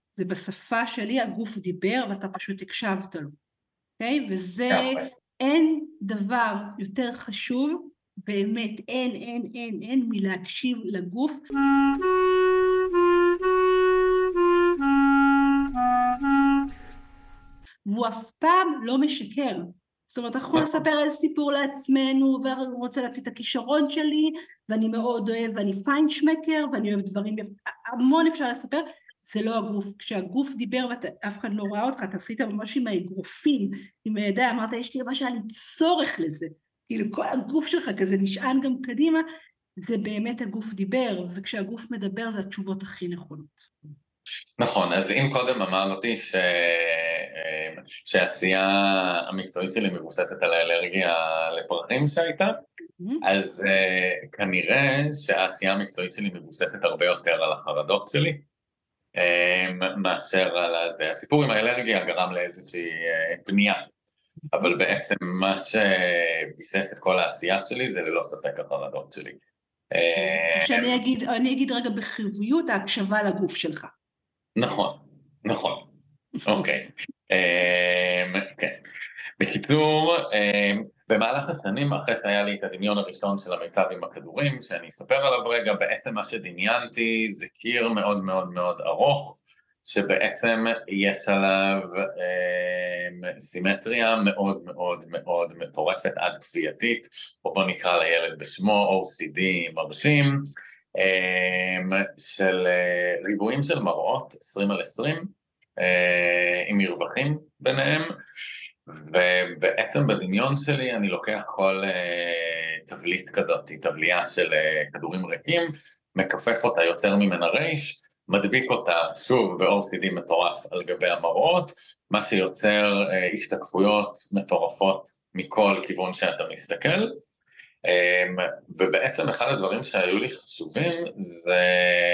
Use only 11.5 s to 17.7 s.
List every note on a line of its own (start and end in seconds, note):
11.50 11.97 C#4
11.98 12.89 F#4
12.89 13.36 F4
13.39 14.32 F#4
14.32 14.76 F4
14.76 15.70 C#4
15.71 16.17 B3
16.18 16.65 C#4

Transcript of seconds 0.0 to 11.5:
זה בשפה שלי, הגוף דיבר ואתה פשוט הקשבת לו, אוקיי? Okay? וזה, אין דבר יותר חשוב, באמת, אין, אין, אין, אין מלהקשיב לגוף,